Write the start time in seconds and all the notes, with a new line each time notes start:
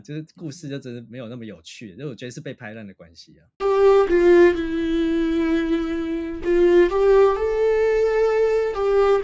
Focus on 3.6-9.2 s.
3.60 G4
4.08 F4
4.54 E4
6.43 F4
6.89 G4
7.35 A4
8.74 G4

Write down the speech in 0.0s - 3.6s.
就是故事就真的没有那么有趣，所以我觉得是被拍烂的关系啊。